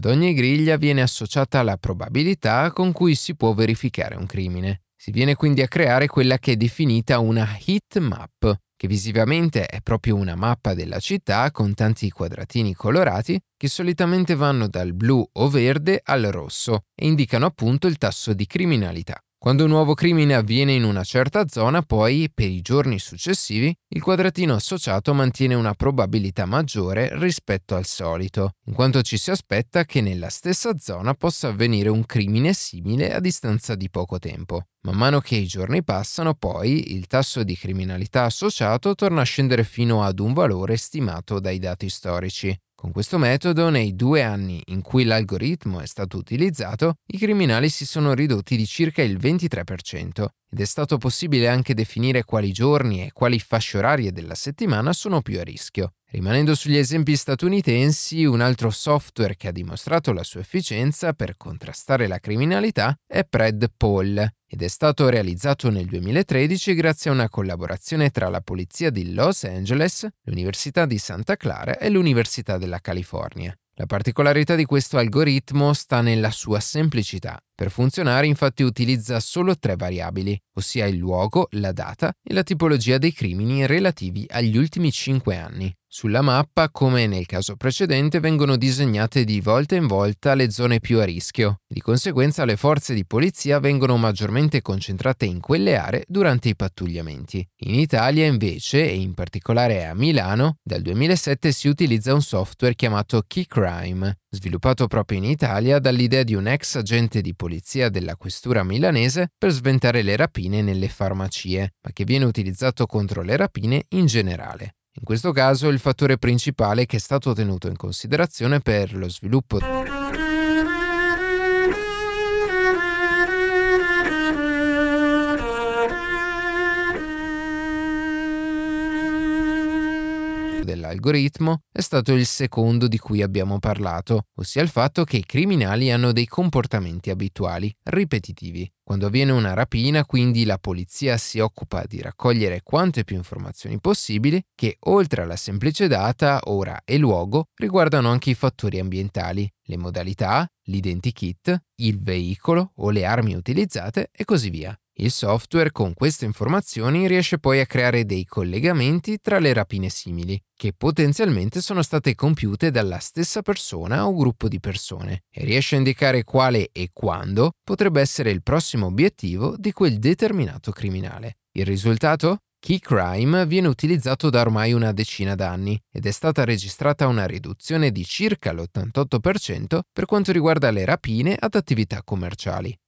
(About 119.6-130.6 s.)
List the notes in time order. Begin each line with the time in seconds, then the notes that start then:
119.61 C4
119.88 C#4
120.15 D#4
120.65 F4
121.17 F#4
121.72 G#4
122.49 F#4
122.74 F4
123.27 F#4
123.80 F4
124.08 D#4
124.34 D4
125.38 A#3
125.89 F4
126.97 D#4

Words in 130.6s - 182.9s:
dell'algoritmo è stato il secondo di cui abbiamo parlato, ossia il fatto che i criminali hanno dei comportamenti abituali, ripetitivi. Quando avviene una rapina, quindi la polizia si occupa di raccogliere quante più informazioni possibili che, oltre alla semplice data, ora e luogo, riguardano anche i fattori ambientali, le modalità, l'identikit, il veicolo o le armi utilizzate e così via. Il software con queste informazioni riesce poi a creare dei collegamenti tra le rapine simili, che potenzialmente sono state compiute dalla stessa persona o gruppo di persone, e riesce a indicare quale e quando potrebbe essere il prossimo obiettivo di quel determinato criminale. Il risultato? Key Crime viene utilizzato da ormai una decina d'anni ed è stata registrata una riduzione di circa l'88% per quanto riguarda le rapine ad attività commerciali.